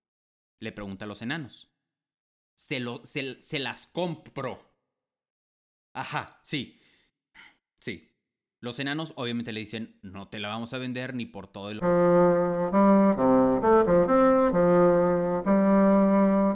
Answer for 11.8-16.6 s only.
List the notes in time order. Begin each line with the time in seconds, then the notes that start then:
11.81 F3
12.71 G3
13.16 C3
13.61 A3
13.86 F3
14.06 C4
14.52 F3
15.45 G3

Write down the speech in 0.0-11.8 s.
Le pregunta a los enanos. Se, lo, se, se las compro. Ajá, sí. Sí. Los enanos obviamente le dicen, no te la vamos a vender ni por todo el